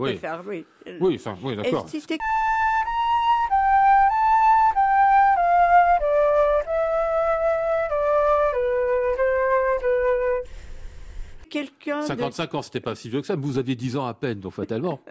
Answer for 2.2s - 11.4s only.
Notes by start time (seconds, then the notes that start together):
2.20 A5
2.84 A#5
3.49 G5
4.09 A5
4.74 G5
5.36 F5
5.99 D5
6.65 E5
7.89 D5
8.52 B4
9.16 C5
9.81 B4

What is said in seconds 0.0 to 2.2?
peut faire, oui. Oui, enfin, oui, d'accord. Et c'était